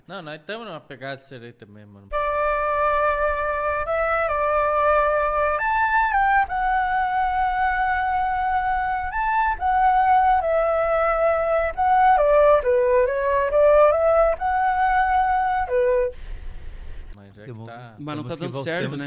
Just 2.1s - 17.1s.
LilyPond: \new Staff \with { instrumentName = "flute" } { \time 4/4 \tempo 4 = 137 d''1 | e''4 d''2. | a''4~ a''16 g''8. fis''2~ | fis''1 |
a''4 fis''2 e''4~ | e''2 fis''4 d''4 | b'4 cis''4 d''4 e''4 | fis''2. b'4 | }